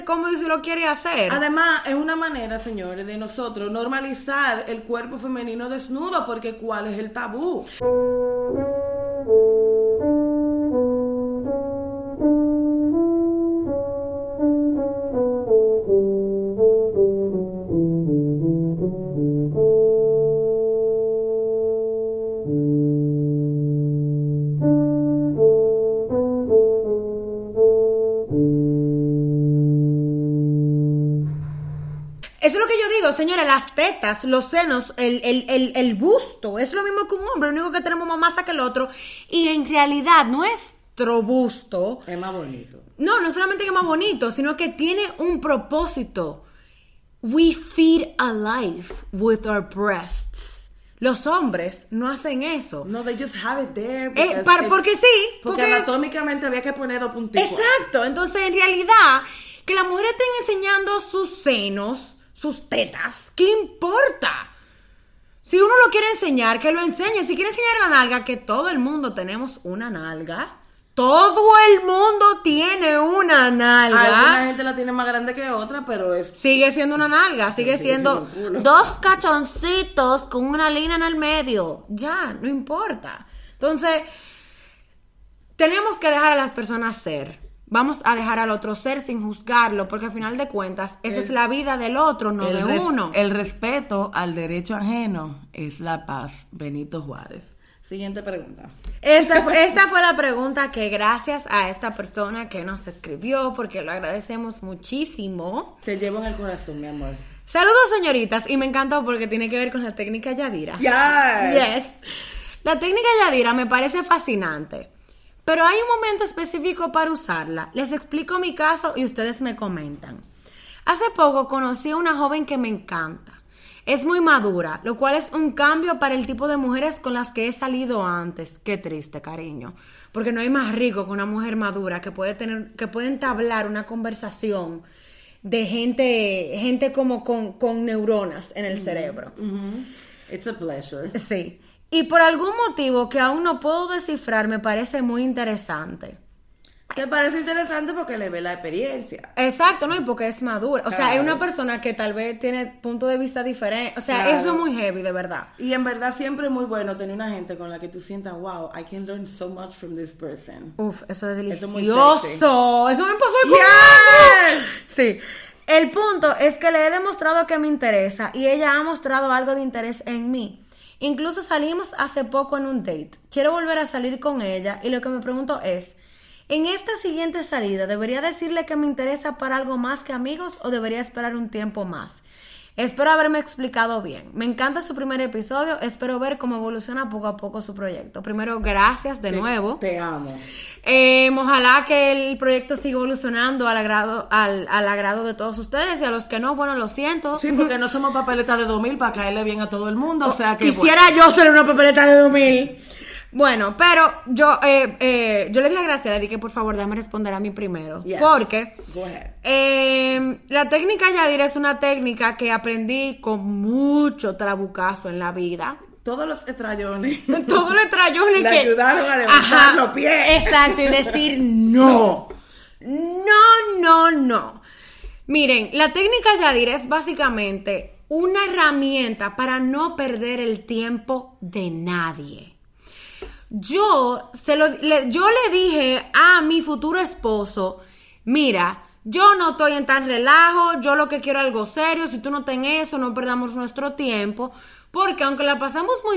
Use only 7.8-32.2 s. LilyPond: \new Staff \with { instrumentName = "tuba" } { \time 4/4 \tempo 4 = 82 b4 cis'4 a4 d'4 | b4 cis'4 d'4 e'4 | cis'4 d'8 cis'8 b8 a8 g4 | a8 g8 fis8 e8 d8 e8 fis8 d8 |
a1 | d2. d'4 | a4 b8 a8 gis4 a4 | d1 | }